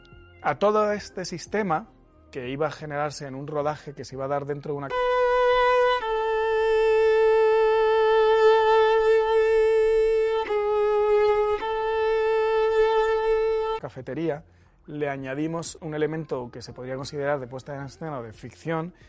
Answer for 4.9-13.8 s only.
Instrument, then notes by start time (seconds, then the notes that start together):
violin
4.90 B4
6.01 A4
10.47 G#4
11.60 A4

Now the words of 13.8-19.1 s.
cafetería, le añadimos un elemento que se podría considerar de puesta en escena o de ficción,